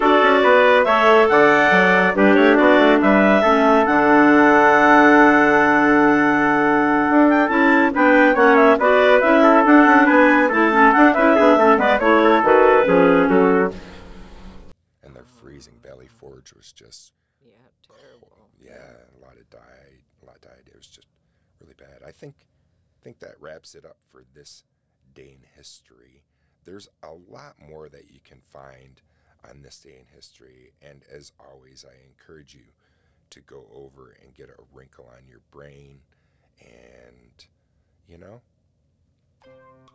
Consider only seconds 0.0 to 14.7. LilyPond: <<
  \new Staff \with { instrumentName = "clarinet" } { \time 4/4 \tempo 4 = 140 d''2 e''4 fis''4~ | fis''4 b'8 cis''8 d''4 e''4~ | e''4 fis''2.~ | fis''1~ |
fis''4 g''8 a''4 g''4 fis''8 | e''8 d''4 e''4 fis''4 gis''8~ | gis''8 a''4 fis''8 e''4. d''8 | cis''4 b'2 a'4 | }
  \new Staff \with { instrumentName = "trumpet" } { \time 4/4 a'4 b'4 cis''4 d''4~ | d''4 g'4 fis'4 b'4 | a'1~ | a'1~ |
a'2~ a'8 b'4 cis''8~ | cis''8 b'4. a'4. b'8~ | b'8 a'4. b'8 gis'8 a'8 b'8 | cis''8 a'4. gis'4 fis'4 | }
  \new Staff \with { instrumentName = "clarinet" } { \time 4/4 fis'2 a'2~ | a'4 d'2. | cis'4 d'2.~ | d'1~ |
d'4. e'4 d'4 cis'8~ | cis'8 fis'4 e'4 d'4.~ | d'8 e'8 cis'8 d'8 e'8 d'8 cis'8 b8 | e'4 fis'4 cis'2 | }
  \new Staff \with { instrumentName = "bassoon" } { \time 4/4 d'8 cis'8 b4 a4 d4 | fis4 g8 a8 b8 a8 g4 | a4 d2.~ | d1~ |
d8 d'4 cis'4 b4 ais8~ | ais8 b4 cis'4 d'8 cis'8 b8~ | b8 a4 d'8 cis'8 b8 a8 gis8 | a4 dis4 f4 fis4 | }
>>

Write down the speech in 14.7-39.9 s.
and they're freezing. Valley Forge was just Yeah, terrible. yeah, a lot of died. A lot died. It was just really bad. I think think that wraps it up for this day in history. There's a lot more that you can find on this day in history, and as always, I encourage you to go over and get a wrinkle on your brain, and you know,